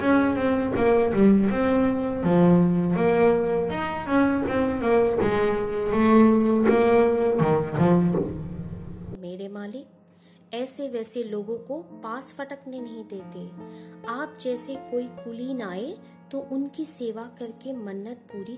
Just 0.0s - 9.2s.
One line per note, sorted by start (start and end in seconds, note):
0.00 0.35 C#4
0.35 0.72 C4
0.75 1.12 A#3
1.13 1.50 G3
1.50 2.23 C4
2.23 2.96 F3
2.96 3.70 A#3
3.70 4.06 D#4
4.06 4.43 C#4
4.47 4.81 C4
4.81 5.18 A#3
5.21 5.92 G#3
5.92 6.66 A3
6.68 7.39 A#3
7.39 7.76 D#3
7.77 8.14 F3